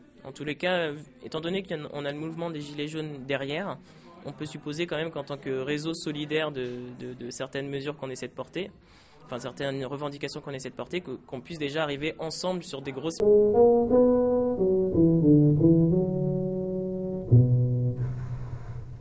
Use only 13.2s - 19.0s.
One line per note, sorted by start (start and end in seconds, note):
13.20 13.53 G#3
13.53 13.87 A#3
13.90 14.57 B3
14.57 14.91 F#3
14.94 15.21 E3
15.21 15.55 D3
15.60 15.90 E3
15.90 17.26 F#3
17.31 17.99 B2